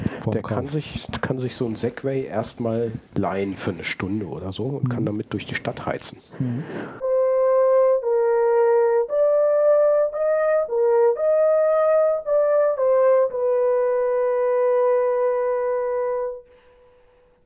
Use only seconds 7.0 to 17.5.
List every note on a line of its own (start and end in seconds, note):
7.00 8.02 C5
8.02 9.08 A#4
9.09 10.12 D5
10.12 10.65 D#5
10.68 11.15 A#4
11.15 12.21 D#5
12.25 12.77 D5
12.77 13.30 C5
13.30 16.46 B4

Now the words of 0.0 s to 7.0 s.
Vorm der kann sich, kann sich so ein Segway erstmal leihen für eine Stunde oder so und Mhm. kann damit durch die Stadt heizen.